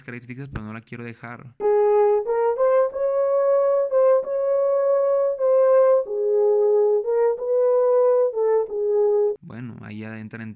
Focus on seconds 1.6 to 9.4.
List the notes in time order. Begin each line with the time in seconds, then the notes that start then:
1.60 G#4
2.25 A#4
2.57 C5
2.92 C#5
3.90 C5
4.23 C#5
5.38 C5
6.06 G#4
7.03 A#4
7.38 B4
8.33 A4
8.68 G#4